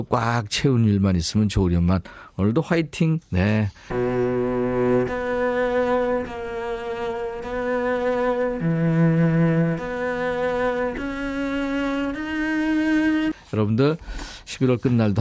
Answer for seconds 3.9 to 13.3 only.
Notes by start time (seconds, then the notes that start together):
3.90 B2
5.08 B3
6.26 A#3
7.43 B3
8.60 E3
9.78 B3
10.96 C#4
12.14 D#4